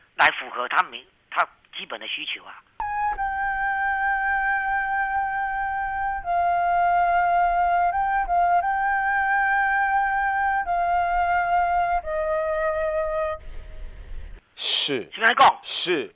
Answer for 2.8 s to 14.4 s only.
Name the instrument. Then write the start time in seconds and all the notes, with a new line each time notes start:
flute
2.80 G#5
3.17 G5
6.23 F5
7.91 G5
8.27 F5
8.61 G5
10.65 F5
12.03 D#5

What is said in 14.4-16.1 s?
是。是不是讲？是。